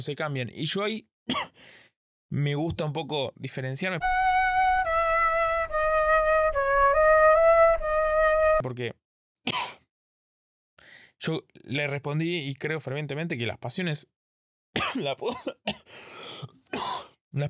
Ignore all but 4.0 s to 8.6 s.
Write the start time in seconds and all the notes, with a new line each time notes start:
4.01 F#5
4.84 E5
5.69 D#5
6.53 C#5
6.93 D#5
7.35 E5
7.80 D#5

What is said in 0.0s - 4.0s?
se cambian. Y yo ahí me gusta un poco diferenciarme